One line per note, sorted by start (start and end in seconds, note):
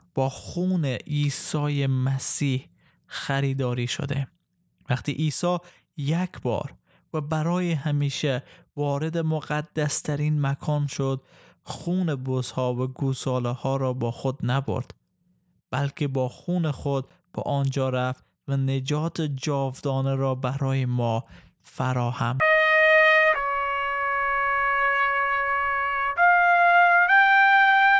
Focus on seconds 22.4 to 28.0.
22.40 23.34 D#5
23.34 26.15 C#5
26.16 27.08 F5
27.08 28.00 G5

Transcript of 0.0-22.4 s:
با خون عیسی مسیح خریداری شده. وقتی عیسی یک بار و برای همیشه وارد مقدسترین مکان شد خون بزها و گوساله ها را با خود نبرد بلکه با خون خود به آنجا رفت و نجات جاودانه را برای ما فراهم